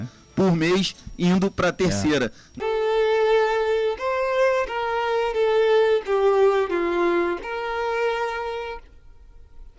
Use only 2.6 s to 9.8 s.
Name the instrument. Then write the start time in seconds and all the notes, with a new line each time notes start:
violin
2.60 A4
3.98 C5
4.67 A#4
5.33 A4
6.06 G4
6.70 F4
7.42 A#4